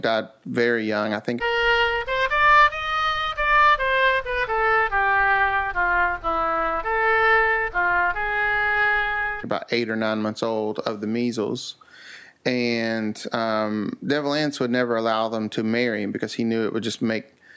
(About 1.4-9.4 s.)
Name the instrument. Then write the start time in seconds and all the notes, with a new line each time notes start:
oboe
1.40 A#4
2.07 C5
2.29 D5
2.70 D#5
3.36 D5
3.78 C5
4.25 B4
4.47 A4
4.90 G4
5.74 F4
6.22 E4
6.83 A4
7.73 F4
8.14 G#4